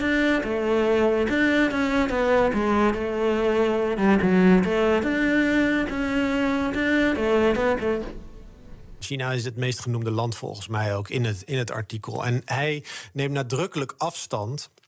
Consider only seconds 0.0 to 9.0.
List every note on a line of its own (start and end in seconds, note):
0.00 0.42 D4
0.43 1.27 A3
1.29 1.71 D4
1.71 2.09 C#4
2.09 2.51 B3
2.53 2.94 G#3
2.94 3.97 A3
3.97 4.18 G3
4.22 4.64 F#3
4.64 5.02 A3
5.02 5.86 D4
5.89 6.73 C#4
6.74 7.15 D4
7.15 7.55 A3
7.55 7.76 B3
7.80 8.01 A3